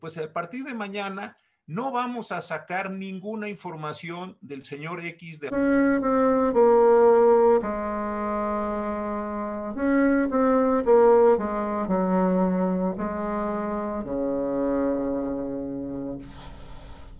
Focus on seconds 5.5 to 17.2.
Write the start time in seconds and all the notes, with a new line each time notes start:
5.50 C#4
6.01 C4
6.53 A#3
7.61 G#3
9.75 C#4
10.30 C4
10.85 A#3
11.37 G#3
11.87 F#3
12.97 G#3
14.04 C#3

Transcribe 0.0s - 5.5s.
pues a partir de mañana no vamos a sacar ninguna información del señor X, de